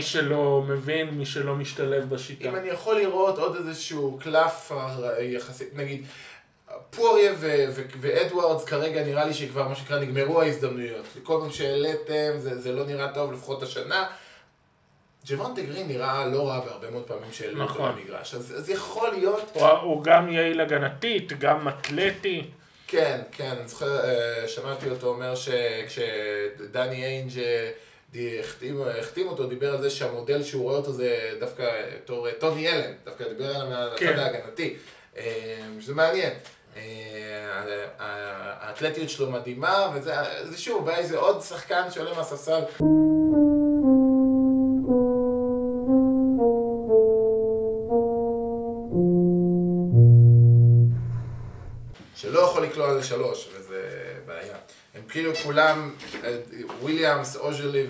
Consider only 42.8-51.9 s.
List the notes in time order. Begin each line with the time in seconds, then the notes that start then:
42.80 D#4
43.31 D4
43.81 C4
44.87 B3
45.86 C4
46.37 A#3
46.87 A3
47.88 A#3
48.92 F3
49.91 A#2